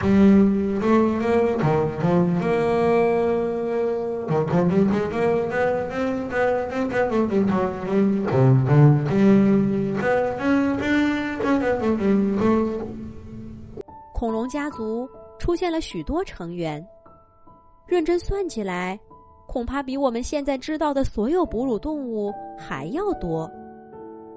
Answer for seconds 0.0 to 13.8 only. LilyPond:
\new Staff \with { instrumentName = "double bass" } { \time 4/4 \tempo 4 = 150 g2 a4 ais4 | dis4 f4 ais2~ | ais2~ ais8. dis8 f8 g16~ | g16 gis8 ais4 b4 c'4 b16~ |
b8. c'8 b8 a8 g8 fis4 g16~ | g8. c4 d4 g4~ g16~ | g4 b4 cis'4 d'4~ | d'8 cis'8 b8 a8 g4 a4 | }